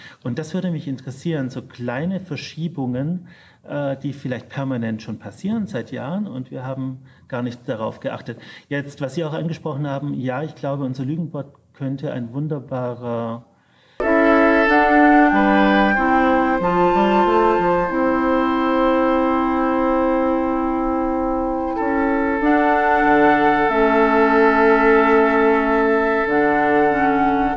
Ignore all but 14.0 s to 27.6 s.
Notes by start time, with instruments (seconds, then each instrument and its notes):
14.00 bassoon C#4, clarinet E4, oboe A4, flute E5
14.66 clarinet D4, bassoon D4, flute F#5
15.29 bassoon G3, oboe B4, flute G5
15.94 bassoon C4, clarinet E4, oboe C5
16.59 bassoon F3, clarinet F4, flute A5
16.94 bassoon G3
17.25 bassoon A3
17.58 bassoon F3
17.87 bassoon C4, clarinet E4, flute G5
21.75 bassoon C#4, oboe A4
22.40 bassoon D4, clarinet D4, flute F#5
23.03 bassoon D3
23.68 bassoon A3, clarinet C#4, flute E5
26.25 bassoon D3, clarinet D4, flute F#5
26.89 clarinet C#4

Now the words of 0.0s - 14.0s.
Und das würde mich interessieren, so kleine Verschiebungen, äh, die vielleicht permanent schon passieren seit Jahren und wir haben gar nicht darauf geachtet. Jetzt, was Sie auch angesprochen haben, ja, ich glaube, unser Lügenbot könnte ein wunderbarer